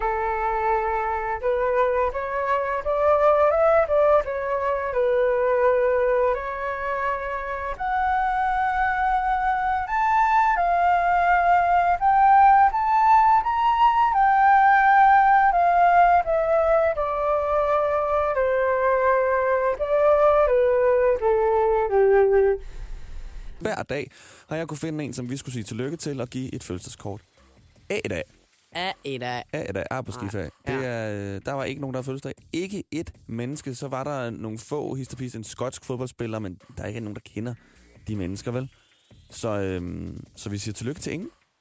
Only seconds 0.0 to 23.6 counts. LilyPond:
\new Staff \with { instrumentName = "flute" } { \time 4/4 \tempo 4 = 85 a'2 b'4 cis''4 | d''4 e''8 d''8 cis''4 b'4~ | b'4 cis''2 fis''4~ | fis''2 a''4 f''4~ |
f''4 g''4 a''4 ais''4 | g''2 f''4 e''4 | d''2 c''2 | d''4 b'4 a'4 g'4 | }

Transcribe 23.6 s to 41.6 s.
Hver dag har jeg kunne finde en, som vi skulle sige tillykke til og give et fødselsdagskort. Af i dag. Af af. Af i dag. Ah, på skiferie. Ja. Det er, øh, der var ikke nogen, der havde fødselsdag. Ikke et menneske. Så var der nogle få histopis, en skotsk fodboldspiller, men der er ikke nogen, der kender de mennesker, vel? Så, øhm, så vi siger tillykke til ingen.